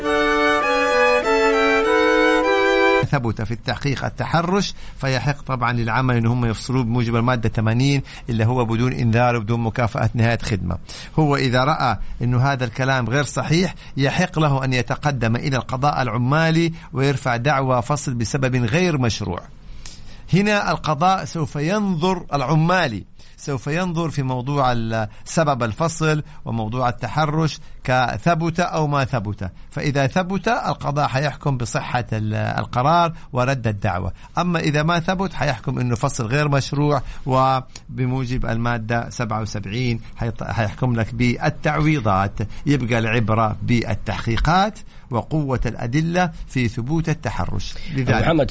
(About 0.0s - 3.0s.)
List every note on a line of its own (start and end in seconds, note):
0.00 0.61 D4
0.00 0.62 A4
0.00 1.22 D5
0.00 0.61 F#5
0.61 0.91 C#4
0.61 1.24 B4
0.61 1.22 G#5
0.91 1.21 B3
1.22 1.83 C#4
1.22 2.43 A4
1.22 1.82 E5
1.22 1.52 A5
1.52 1.83 G5
1.83 2.43 D#4
1.83 3.03 B4
1.83 2.43 F#5
2.43 3.03 E4
2.43 3.03 G4
2.43 3.03 G5